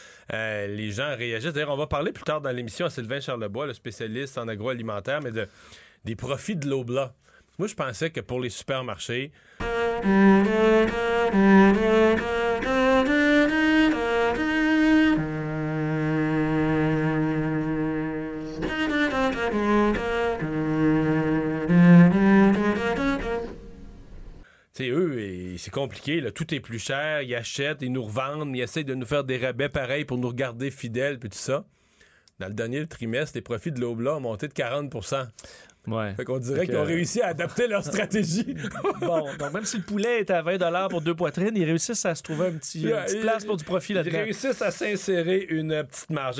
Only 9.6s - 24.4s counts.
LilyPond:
\new Staff \with { instrumentName = "cello" } { \time 4/4 \tempo 4 = 139 ais4 g4 a4 ais4 | g4 a4 ais4 c'4 | d'4 dis'4 ais4 dis'4~ | dis'4 dis2.~ |
dis1~ | dis4 dis'8 d'8 c'8 ais8 gis4 | ais4 dis2. | f4 g4 gis8 ais8 cis'8 ais8 | }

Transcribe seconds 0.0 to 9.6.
Euh, les gens réagissent. D'ailleurs, on va parler plus tard dans l'émission à Sylvain Charlebois, le spécialiste en agroalimentaire, mais de, des profits de l'Obla. Moi, je pensais que pour les supermarchés,